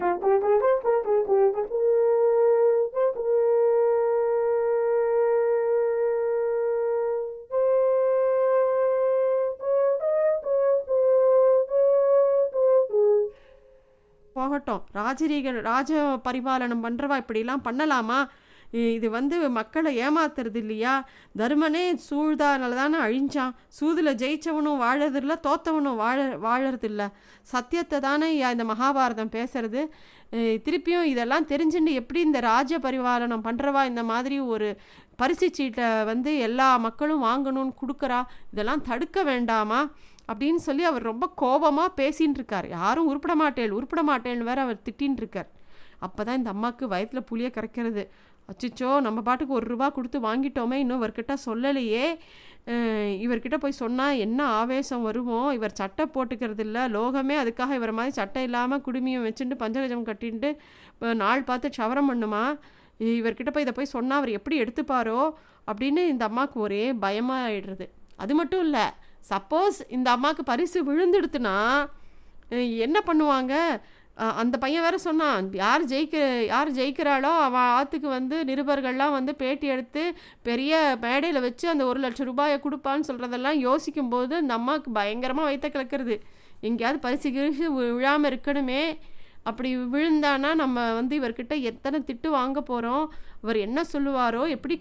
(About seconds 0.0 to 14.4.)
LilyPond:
\new Staff \with { instrumentName = "horn" } { \time 4/4 \tempo 4 = 144 f'8 g'8 gis'8 c''8 ais'8 gis'8 g'8. gis'16 | ais'2. c''8 ais'8~ | ais'1~ | ais'1~ |
ais'2 c''2~ | c''2. cis''4 | dis''4 cis''4 c''2 | cis''2 c''4 gis'4 | }